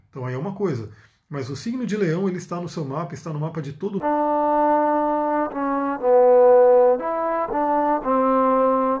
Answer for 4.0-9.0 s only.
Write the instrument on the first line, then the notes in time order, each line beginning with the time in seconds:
trombone
4.00 D4
5.51 C#4
5.99 B3
6.99 E4
7.51 D4
8.03 C4